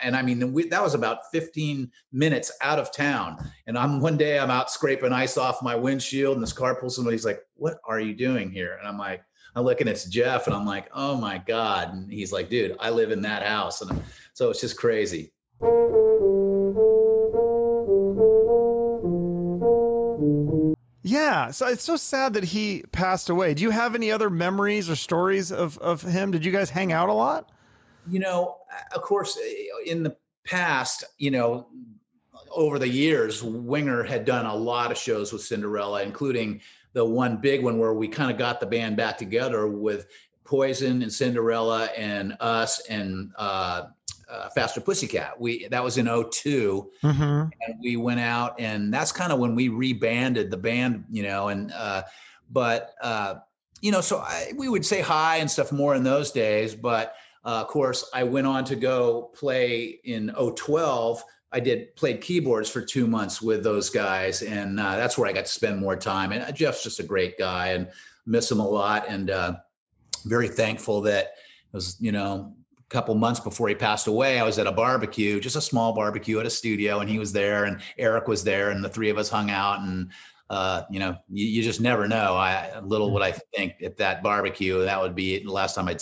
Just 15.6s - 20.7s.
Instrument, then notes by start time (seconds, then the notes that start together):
tuba
15.62 A#3
15.91 A3
16.19 G3
16.74 A3
17.33 A#3
17.86 G3
18.17 A3
18.45 A#3
19.03 F3
19.61 A#3
20.18 D3
20.48 D#3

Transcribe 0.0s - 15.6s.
And I mean, we, that was about 15 minutes out of town. And I'm one day I'm out scraping ice off my windshield, and this car pulls somebody's like, "What are you doing here?" And I'm like, I'm looking at Jeff, and I'm like, "Oh my god!" And he's like, "Dude, I live in that house," and so it's just crazy.